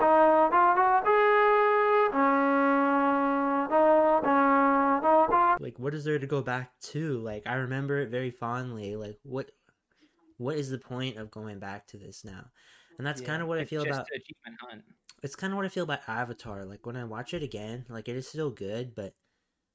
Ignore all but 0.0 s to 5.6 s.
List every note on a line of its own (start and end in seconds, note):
0.00 0.51 D#4
0.51 0.75 F4
0.75 1.02 F#4
1.05 2.11 G#4
2.11 3.69 C#4
3.69 4.22 D#4
4.24 5.02 C#4
5.02 5.28 D#4
5.30 5.57 F4